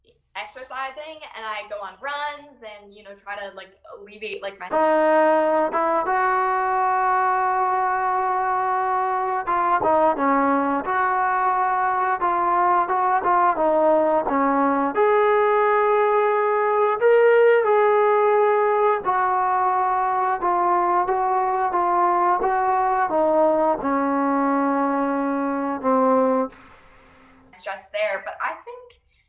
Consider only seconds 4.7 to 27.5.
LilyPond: \new Staff \with { instrumentName = "trombone" } { \time 4/4 \tempo 4 = 88 dis'4. e'8 fis'2~ | fis'2. f'8 dis'8 | cis'4 fis'2 f'4 | fis'8 f'8 dis'4 cis'4 gis'4~ |
gis'2 ais'4 gis'4~ | gis'4 fis'2 f'4 | fis'4 f'4 fis'4 dis'4 | cis'2. c'4 | }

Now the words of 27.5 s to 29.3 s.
stress there. But I think